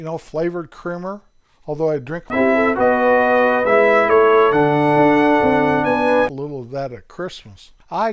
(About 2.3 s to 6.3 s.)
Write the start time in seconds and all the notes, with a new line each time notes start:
2.30 C4 E4 G4 E5
2.54 A4
2.75 B3 F#4 B4 D#5
3.64 G#3 E4 E5
4.07 A3 A4 C#5
4.52 D3 D4 F#5
4.96 D4
5.42 C4
5.84 B3 B4 G#5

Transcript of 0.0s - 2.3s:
you know, flavored creamer, although I drink